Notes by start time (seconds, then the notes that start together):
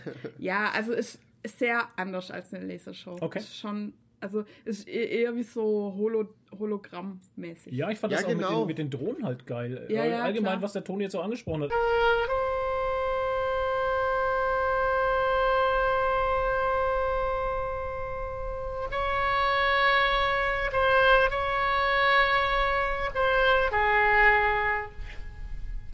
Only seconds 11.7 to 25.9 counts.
11.70 A#4
12.28 C5
18.91 C#5
20.72 C5
21.30 C#5
23.14 C5
23.71 G#4